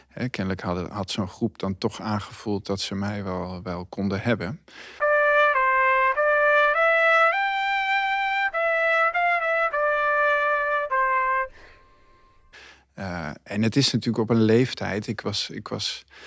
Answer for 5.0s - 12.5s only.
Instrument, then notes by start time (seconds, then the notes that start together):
trumpet
5.00 D5
5.54 C5
6.15 D5
6.74 E5
7.32 G5
8.53 E5
9.13 F5
9.40 E5
9.72 D5
10.90 C5